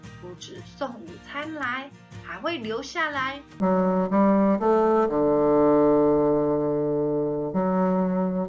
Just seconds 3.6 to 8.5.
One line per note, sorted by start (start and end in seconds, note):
3.60 4.09 F#3
4.10 4.59 G3
4.59 5.08 A3
5.09 7.53 D3
7.53 8.48 F#3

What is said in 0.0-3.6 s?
不止送午餐来，还会留下来